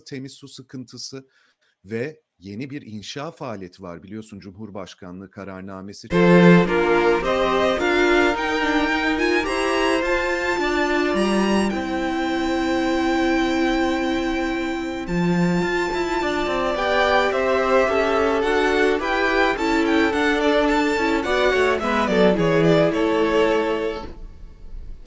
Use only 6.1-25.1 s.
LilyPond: <<
  \new Staff \with { instrumentName = "violin" } { \time 4/4 \tempo 4 = 107 c''4 ais'4 dis''4 f''4 | g''4. gis''8 ais''4 a''4~ | a''4 ais''4 g''2~ | g''1 |
a''2. g''4 | e''2 fis''4 g''4 | a''8 g''8 fis''8 d''8 a''4 fis''4 | e''8 d''8 cis''8 d''8 cis''2 | }
  \new Staff \with { instrumentName = "violin" } { \time 4/4 a'4 f'4 c''4 ais'4~ | ais'2 c''2 | d''2 c''2~ | c''1~ |
c''2 d''2 | c''4 a'2 b'4 | a'2. d''8 cis''8 | b'8 a'8 gis'4 a'2 | }
  \new Staff \with { instrumentName = "viola" } { \time 4/4 f'4 d'4 g'4 f'4 | dis'8 d'8 dis'8 f'8 g'4 f'4~ | f'2 e'2~ | e'1 |
f'2. g'4~ | g'2 fis'4 g'4 | e'4 d'4. e'8 fis'4 | b4 e'2. | }
  \new Staff \with { instrumentName = "cello" } { \time 4/4 f4 ais4 c'4 d'4 | dis'2 e'4 f'4 | d'4 g4 c'2~ | c'1 |
f4 f'8 e'8 d'8 c'8 b4 | c'4 cis'4 d'4 e'4 | cis'4 d'4. cis'8 b8 a8 | gis8 fis8 e4 a2 | }
>>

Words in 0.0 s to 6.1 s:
temiz su sıkıntısı ve yeni bir inşa faaliyeti var. Biliyorsun Cumhurbaşkanlığı kararnamesi